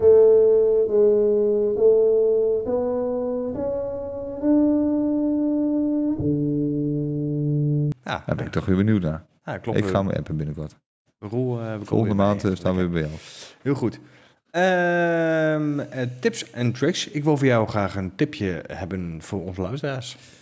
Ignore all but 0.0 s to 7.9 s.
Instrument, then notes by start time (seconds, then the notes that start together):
tuba
0.00 A3
0.87 G#3
1.76 A3
2.65 B3
3.54 C#4
4.40 D4
6.18 D3